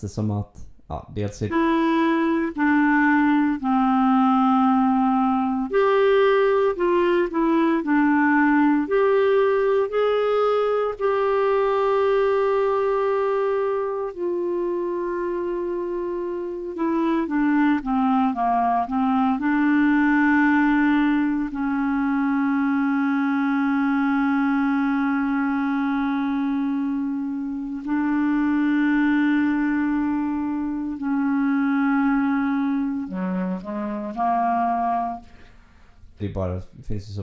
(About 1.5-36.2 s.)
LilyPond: \new Staff \with { instrumentName = "clarinet" } { \time 4/4 \tempo 4 = 57 e'4 d'4 c'2 | g'4 f'8 e'8 d'4 g'4 | gis'4 g'2. | f'2~ f'8 e'8 d'8 c'8 |
ais8 c'8 d'2 cis'4~ | cis'1~ | cis'4 d'2. | cis'2 fis8 gis8 ais4 | }